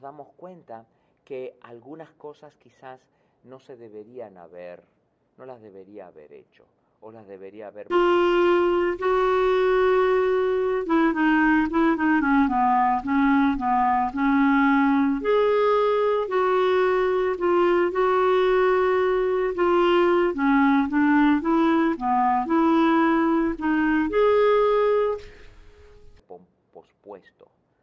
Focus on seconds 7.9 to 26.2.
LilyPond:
\new Staff \with { instrumentName = "clarinet" } { \time 4/4 \tempo 4 = 111 f'2 fis'2~ | fis'4. e'8 dis'4 e'8 dis'8 | cis'8 b4 cis'4 b4 cis'8~ | cis'4. gis'2 fis'8~ |
fis'4. f'4 fis'4.~ | fis'4. f'4. cis'4 | d'4 e'4 b4 e'4~ | e'4 dis'4 gis'2 | }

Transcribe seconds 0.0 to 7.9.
damos cuenta que algunas cosas quizás no se deberían haber, no las debería haber hecho o las debería haber